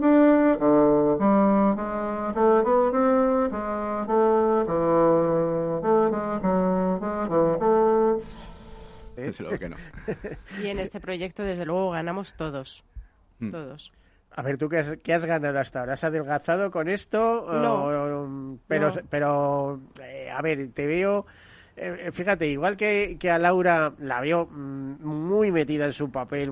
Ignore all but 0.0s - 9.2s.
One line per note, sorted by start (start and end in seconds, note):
0.00 0.58 D4
0.59 1.17 D3
1.18 1.75 G3
1.75 2.33 G#3
2.34 2.63 A3
2.63 2.91 B3
2.91 3.50 C4
3.51 4.06 G#3
4.06 4.65 A3
4.66 5.81 E3
5.81 6.10 A3
6.10 6.39 G#3
6.41 7.00 F#3
7.00 7.28 G#3
7.28 7.57 E3
7.59 8.17 A3